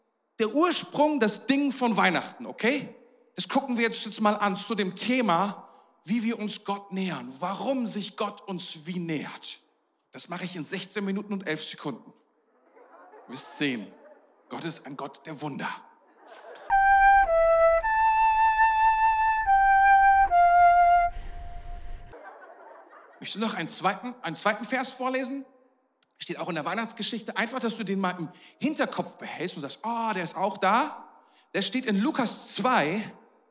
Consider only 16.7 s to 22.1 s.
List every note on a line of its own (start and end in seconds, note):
16.70 17.25 G5
17.26 17.81 E5
17.82 19.45 A5
19.45 20.28 G5
20.29 21.11 F5